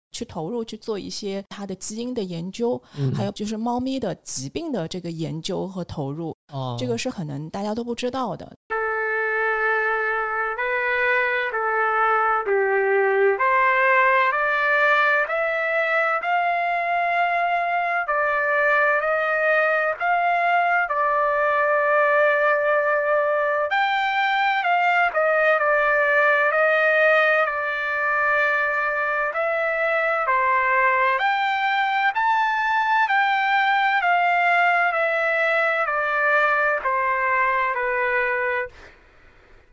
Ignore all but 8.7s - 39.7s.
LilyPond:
\new Staff \with { instrumentName = "trumpet" } { \time 4/4 \tempo 4 = 64 a'2 b'4 a'4 | g'4 c''4 d''4 e''4 | f''2 d''4 dis''4 | f''4 d''2. |
g''4 f''8 dis''8 d''4 dis''4 | d''2 e''4 c''4 | g''4 a''4 g''4 f''4 | e''4 d''4 c''4 b'4 | }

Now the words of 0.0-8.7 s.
去投入去做一些它的基因的研究，还有就是猫咪的疾病的这个研究和投入，哦这个是可能大家都不知道的。